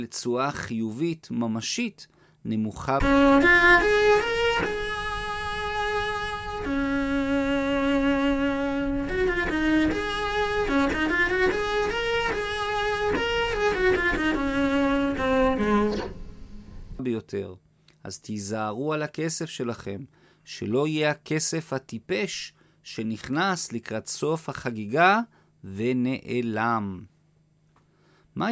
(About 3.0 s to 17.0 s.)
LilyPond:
\new Staff \with { instrumentName = "cello" } { \time 4/4 \tempo 4 = 148 cis'4 f'4 gis'4 ais'4 | gis'1~ | gis'4 cis'2.~ | cis'2. fis'8 f'8 |
dis'4 gis'2 cis'8 dis'8 | f'8 fis'8 gis'4 ais'4 gis'4~ | gis'4 ais'4 gis'8 fis'8 f'8 dis'8 | cis'2 c'4 gis4 | }